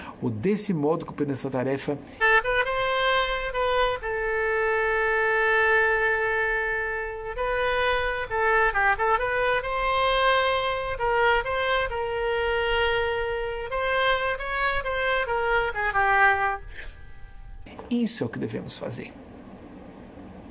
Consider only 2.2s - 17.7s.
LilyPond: \new Staff \with { instrumentName = "oboe" } { \time 4/4 \tempo 4 = 133 a'8 b'8 c''2 b'4 | a'1~ | a'2.~ a'8 b'8~ | b'4. a'4 g'8 a'8 b'8~ |
b'8 c''2. ais'8~ | ais'8 c''4 ais'2~ ais'8~ | ais'4. c''4. cis''4 | c''4 ais'4 gis'8 g'4. | }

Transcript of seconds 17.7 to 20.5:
Isso é o que devemos fazer.